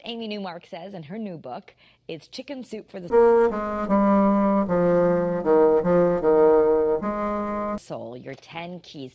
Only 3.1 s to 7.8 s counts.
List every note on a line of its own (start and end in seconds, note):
3.10 3.49 A#3
3.50 3.88 G#3
3.88 4.65 G3
4.67 5.43 F3
5.43 5.82 D#3
5.83 6.21 F3
6.21 6.99 D#3
7.01 7.78 G#3